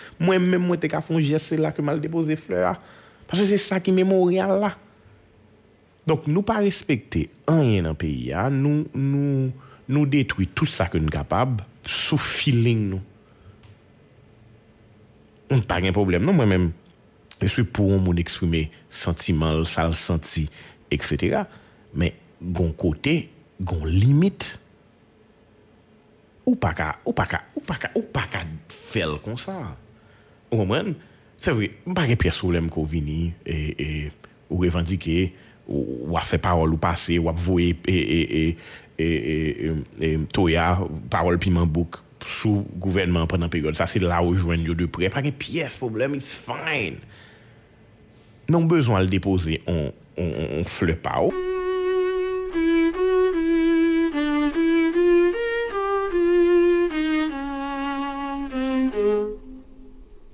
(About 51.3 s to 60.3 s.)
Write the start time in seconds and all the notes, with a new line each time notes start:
51.30 F#4
52.53 E4
52.94 F#4
53.33 E4
54.12 D4
54.54 E4
54.93 F4
55.33 A#4
55.70 G4
56.10 F4
56.89 D#4
57.29 C#4
58.51 C4
58.92 G#3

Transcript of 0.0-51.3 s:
Moi-même, moi, t'es qu'à faire un geste là que mal déposer fleur. Parce que c'est ça qui est mémorial là. Donk nou pa respekte anyen nan peyi ya, nou, nou, nou detwi tout sa ke nou kapab sou feeling nou. On pa gen problem nou mwen men. Je suis pour un monde exprimer sentiment, ça le senti, etc. Mais gon côté, gon limite. Ou pas qu'à, ou pas qu'à, ou pas qu'à, ou pas qu'à faire comme ça. Vous comprenez? C'est vrai, pas de pièce problème qu'on vini et, et, ou revendiquer ou a fait parole ou pase, ou ap voye et et et e, e, e, toya, parole piment bouc sous gouvernement pendant période. Ça, c'est là où je yo de près. Pas que pièce, problème, it's fine. Non besoin de déposer on on, on fleur pas.